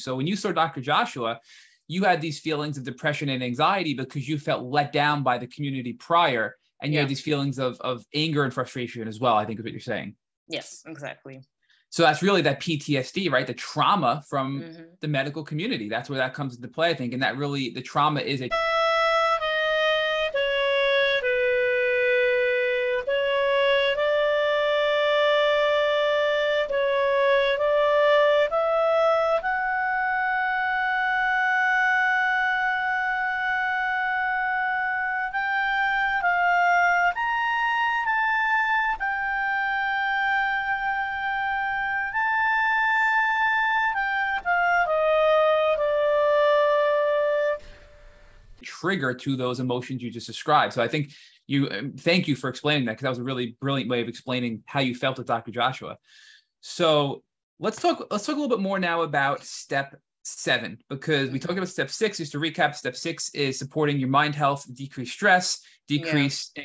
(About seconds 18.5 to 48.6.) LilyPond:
\new Staff \with { instrumentName = "clarinet" } { \time 4/4 \tempo 4 = 66 e''4 dis''4 cis''4 b'4~ | b'4 cis''4 d''2~ | d''4 cis''4 d''4 e''4 | fis''1~ |
fis''2~ fis''8 g''4 f''8~ | f''8 ais''4 a''4 g''4.~ | g''2 a''2 | g''8 f''8 dis''4 d''2 | }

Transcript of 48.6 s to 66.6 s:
trigger to those emotions you just described. So i think you um, thank you for explaining that because that was a really brilliant way of explaining how you felt with dr joshua. So let's talk let's talk a little bit more now about step seven because we talked about step six. Just to recap, step six is supporting your mind health, decrease stress, decrease yeah.